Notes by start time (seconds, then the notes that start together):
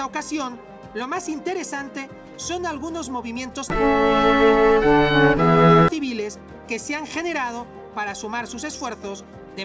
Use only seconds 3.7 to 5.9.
3.70 A3 C#4 A4 E5
4.81 D3 D4 F#5
5.09 C#4
5.36 E3 B3 G#4 E5